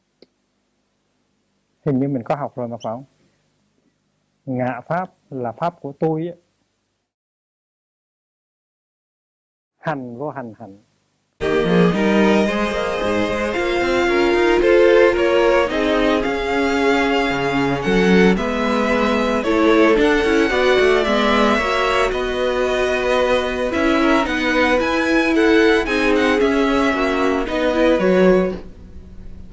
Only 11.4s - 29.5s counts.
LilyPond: <<
  \new Staff \with { instrumentName = "violin" } { \time 4/4 \tempo 4 = 112 dis''1 | f''2 c''4 cis''4 | dis''4 f''2. | fis''4 e''2 cis''4 |
fis''2 e''2 | dis''2. e''4 | fis''4 gis''4 fis''4 gis''8 fis''8 | e''2 dis''4 cis''4 | }
  \new Staff \with { instrumentName = "violin" } { \time 4/4 g'8 gis'8 ais'4 c''2~ | c''4 ais'4 a'4 ais'4 | gis'1 | a'4 b'2 a'4~ |
a'4 d''2 cis''4 | b'2.~ b'8 ais'8 | b'2 a'4 gis'4~ | gis'4 fis'4 b'2 | }
  \new Staff \with { instrumentName = "viola" } { \time 4/4 ais4 dis'4 gis'2 | f'1 | dis'4 cis'2.~ | cis'4 b2 e'4 |
d'8 e'8 fis'4 b4 fis'4~ | fis'2. e'4 | dis'4 e'2 dis'4 | cis'2 dis'8 e'8 fis'4 | }
  \new Staff \with { instrumentName = "cello" } { \time 4/4 dis8 f8 g4 gis8 ais8 gis,8 gis8 | ais8 c'8 cis'8 dis'8 f'4 ais4 | c'4 cis'2 cis4 | fis4 gis2 a4 |
d'8 cis'8 b8 a8 gis4 ais4 | b2. cis'4 | b4 e'2 c'4 | cis'4 ais4 b4 fis4 | }
>>